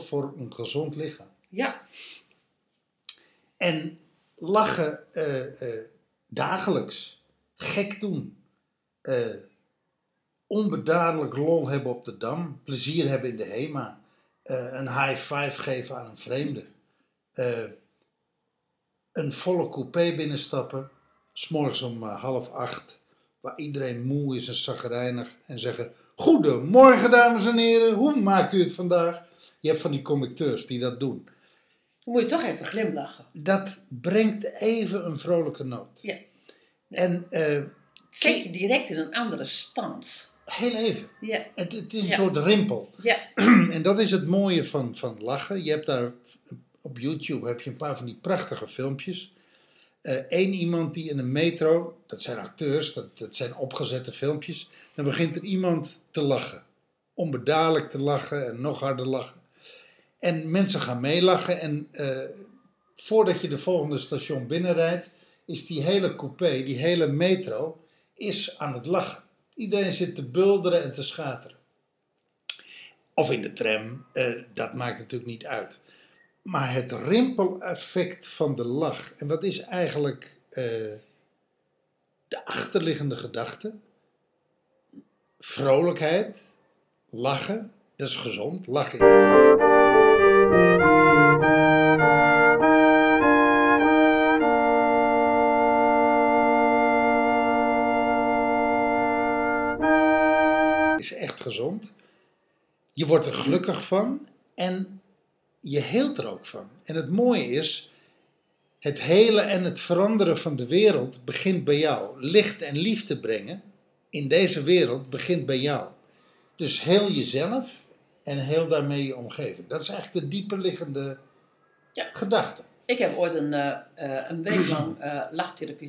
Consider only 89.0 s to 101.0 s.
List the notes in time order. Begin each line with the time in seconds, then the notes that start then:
89.00 G3 A#3 D4 G4
89.31 A3 C4
89.58 A#3 D4 G4 D5
89.92 A3
90.18 G3 G4 A#4
90.51 F3 D#5
90.78 D#3 F4 F5
91.09 D3
91.40 D#3 D#4 G5
91.98 A#3 D4 F5
92.59 D#4 G5
93.20 D4 F4 G#5
93.79 D#4 G5
94.38 A#3 D4 F5
99.79 D#4 G5